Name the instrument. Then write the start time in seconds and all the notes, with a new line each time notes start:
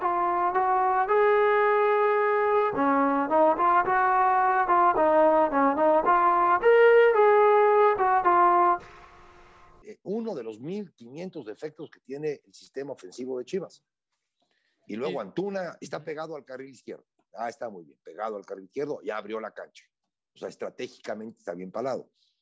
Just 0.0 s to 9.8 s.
trombone
0.00 F4
0.54 F#4
1.08 G#4
2.75 C#4
3.29 D#4
3.57 F4
3.85 F#4
4.67 F4
4.96 D#4
5.50 C#4
5.76 D#4
6.05 F4
6.62 A#4
7.14 G#4
7.98 F#4
8.24 F4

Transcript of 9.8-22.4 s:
uno de los 1500 defectos que tiene el sistema ofensivo de Chivas. Y luego Antuna está pegado al carril izquierdo. Ah, está muy bien, pegado al carril izquierdo, ya abrió la cancha. O sea, estratégicamente está bien palado.